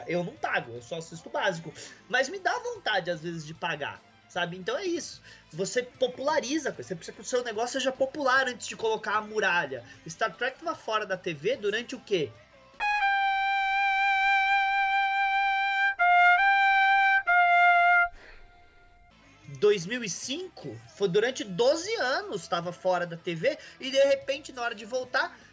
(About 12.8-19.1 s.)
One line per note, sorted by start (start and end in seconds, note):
12.80 13.00 G#5
13.00 15.96 G5
15.98 16.37 F5
16.37 17.22 G5
17.26 18.11 F5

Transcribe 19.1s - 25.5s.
2005? Foi durante 12 anos estava fora da TV e de repente na hora de voltar